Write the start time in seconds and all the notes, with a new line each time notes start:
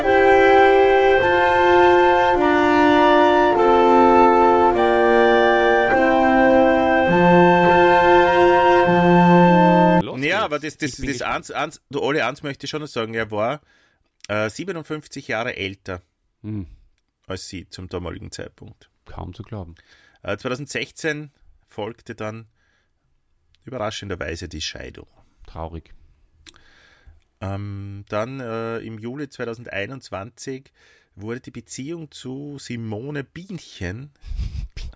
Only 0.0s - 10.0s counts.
0.00 E4 G4 C5 G5
1.20 F4 A5
2.34 D4 D5 A#5
3.55 C4 A4 A5
4.74 A#3 D5 G5
5.90 C4 E4 C5
7.07 F3 F4 A5
7.69 F4
8.25 A#5
8.85 F3 A5
9.46 D#4